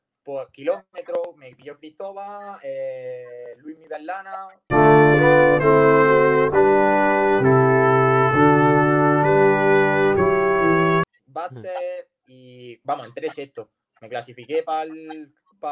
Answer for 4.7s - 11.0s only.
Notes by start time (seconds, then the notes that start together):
4.70 D3 A3 F4 D5
5.17 B3
5.59 A3 C4 E4 C5
6.05 F#4
6.51 G3 D4 G4 B4
7.39 C3 E4 A4
8.32 D3 D4 F#4
9.22 G3 G4 B4
10.16 F#3 E4 C#5
10.61 E3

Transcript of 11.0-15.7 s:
Baster y vamos, en tres estos. Me clasifiqué para el,